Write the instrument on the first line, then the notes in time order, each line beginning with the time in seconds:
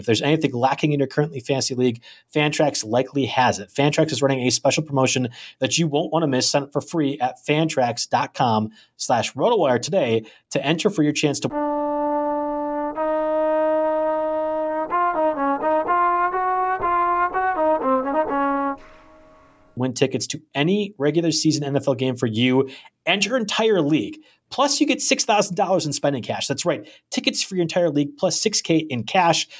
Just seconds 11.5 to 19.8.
trombone
11.50 D4
12.95 D#4
14.90 F4
15.14 D#4
15.35 C#4
15.61 D#4
15.87 F4
16.31 F#4
16.82 F4
17.33 F#4
17.56 D#4
17.81 C4
18.03 C#4
18.13 D#4
18.29 C#4